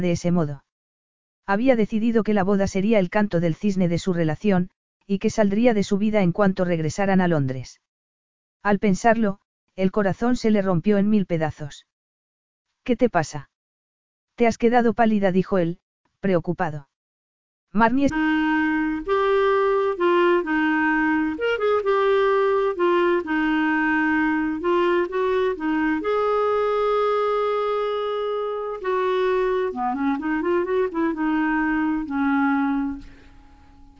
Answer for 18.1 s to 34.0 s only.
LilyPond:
\new Staff \with { instrumentName = "clarinet" } { \time 4/4 \tempo 4 = 129 dis'2 g'2 | f'4 dis'2 ais'8 gis'8 | g'2 f'4 dis'4~ | dis'2 f'4 fis'4 |
dis'4 gis'2.~ | gis'2. fis'4~ | fis'4 b8 cis'8 dis'8 f'8 fis'8 e'8 | dis'2 cis'2 | }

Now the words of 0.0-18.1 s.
de ese modo. Había decidido que la boda sería el canto del cisne de su relación, y que saldría de su vida en cuanto regresaran a Londres. Al pensarlo, el corazón se le rompió en mil pedazos. ¿Qué te pasa? Te has quedado pálida, dijo él, preocupado. Marnie